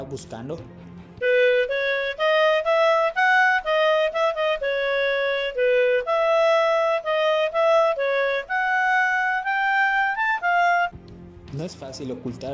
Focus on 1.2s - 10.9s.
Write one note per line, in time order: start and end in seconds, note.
1.21 1.68 B4
1.68 2.17 C#5
2.18 2.64 D#5
2.64 3.12 E5
3.15 3.63 F#5
3.64 4.12 D#5
4.12 4.34 E5
4.34 4.58 D#5
4.60 5.55 C#5
5.55 6.03 B4
6.05 7.02 E5
7.03 7.51 D#5
7.51 7.96 E5
7.96 8.44 C#5
8.48 9.43 F#5
9.43 10.15 G5
10.15 10.40 A5
10.41 10.89 F5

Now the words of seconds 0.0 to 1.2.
buscando?